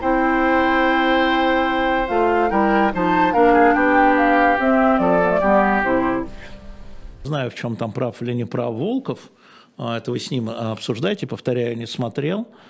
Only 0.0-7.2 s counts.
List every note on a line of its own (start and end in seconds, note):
0.00 2.09 C4
0.00 2.07 E4
0.00 2.50 C5
0.00 2.08 G5
2.07 2.51 A3
2.07 2.49 F4
2.07 2.50 F5
2.49 2.92 G3
2.49 2.91 E4
2.49 2.91 A#4
2.49 2.91 G5
2.92 3.34 F3
2.92 3.33 D#4
2.92 3.33 C5
2.92 3.33 A5
3.33 3.74 A#3
3.33 4.58 D4
3.33 3.53 A#4
3.33 3.74 F5
3.53 3.73 G#4
3.74 4.57 B3
3.74 5.00 G4
3.74 4.16 G5
4.16 4.58 F5
4.58 5.21 C4
4.58 4.99 C4
4.58 4.98 E5
4.98 5.40 F3
4.98 5.40 A4
4.98 5.81 D5
5.22 5.29 B3
5.29 5.40 A3
5.40 5.83 G3
5.40 5.83 B3
5.40 6.24 G4
5.83 6.25 C3
5.83 6.25 E4
5.83 6.25 C5